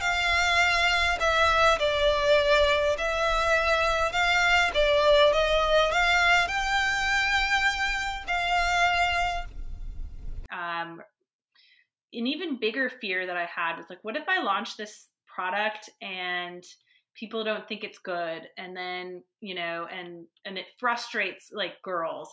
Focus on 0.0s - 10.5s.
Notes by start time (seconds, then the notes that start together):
0.00 F5
1.20 E5
1.79 D5
2.97 E5
4.11 F5
4.74 D5
5.33 D#5
5.91 F5
6.47 G5
8.27 F5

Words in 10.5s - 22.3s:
Um, an even bigger fear that I had was like, what if I launch this product and people don't think it's good and then you know and and it frustrates like girls